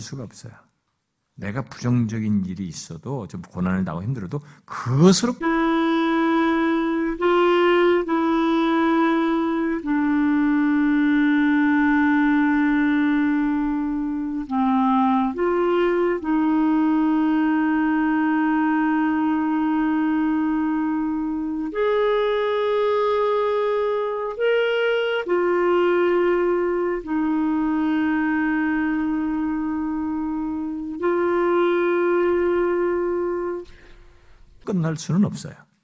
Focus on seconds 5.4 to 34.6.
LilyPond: \new Staff \with { instrumentName = "clarinet" } { \time 4/4 \tempo 4 = 68 e'2 f'4 e'4~ | e'4 d'2.~ | d'2~ d'16 c'4 f'8.~ | f'16 dis'2.~ dis'8.~ |
dis'2~ dis'8 gis'4.~ | gis'4. ais'4 f'4.~ | f'8 dis'2.~ dis'8~ | dis'4 f'2. | }